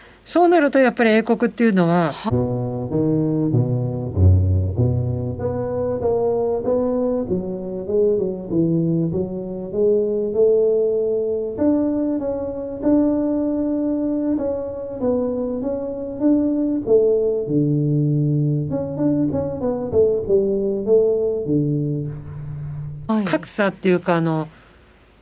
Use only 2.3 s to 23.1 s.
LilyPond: \new Staff \with { instrumentName = "tuba" } { \time 4/4 \tempo 4 = 97 b,4 dis4 b,4 fis,4 | b,4 b4 ais4 b4 | fis4 gis8 fis8 e4 fis4 | gis4 a2 d'4 |
cis'4 d'2~ d'8 cis'8~ | cis'8 b4 cis'4 d'4 a8~ | a8 d2 cis'8 d'8 cis'8 | b8 a8 g4 a4 d4 | }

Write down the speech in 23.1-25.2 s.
格差っていうか、あの、